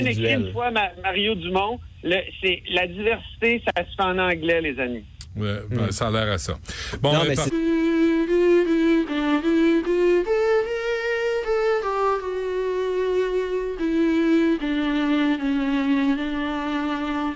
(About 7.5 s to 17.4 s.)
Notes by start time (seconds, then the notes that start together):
7.50 E4
8.28 F4
8.65 E4
9.08 D4
9.42 E4
9.85 F4
10.26 A4
10.65 A#4
11.44 A4
11.82 G4
12.19 F#4
13.79 E4
14.61 D4
15.38 C#4
16.16 D4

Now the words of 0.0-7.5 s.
écrit une fois Mario Dumont, c'est la diversité, ça se fait en anglais, les amis. Ouais, ben, hmm. ça a l'air à ça. Bon, non, ben, mais c'est